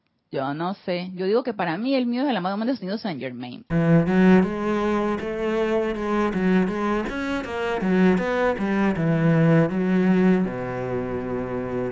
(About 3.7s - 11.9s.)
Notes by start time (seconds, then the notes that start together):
3.70 E3
4.06 F#3
4.43 G#3
5.20 A3
5.95 G#3
6.34 F#3
6.67 G#3
7.09 C#4
7.44 A#3
7.80 F#3
8.18 B3
8.58 G3
8.96 E3
9.69 F#3
10.45 B2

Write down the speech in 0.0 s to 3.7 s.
Yo no sé. Yo digo que para mí el mío es el amado Maestro Ascendido Saint Germain.